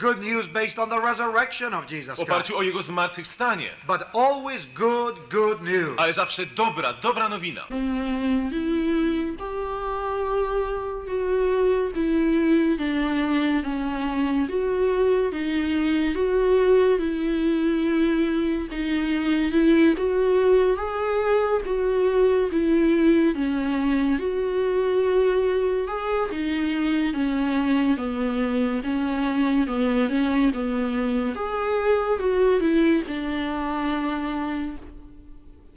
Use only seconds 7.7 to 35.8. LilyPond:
\new Staff \with { instrumentName = "viola" } { \time 4/4 \tempo 4 = 71 c'4 e'4 g'2 | fis'4 e'4 d'4 cis'4 | fis'4 dis'4 fis'4 e'4~ | e'4 dis'4 e'8 fis'4 gis'8~ |
gis'8 fis'4 e'4 cis'4 fis'8~ | fis'4. gis'8 dis'4 cis'4 | b4 cis'4 b8 cis'8 b4 | gis'4 fis'8 e'8 d'2 | }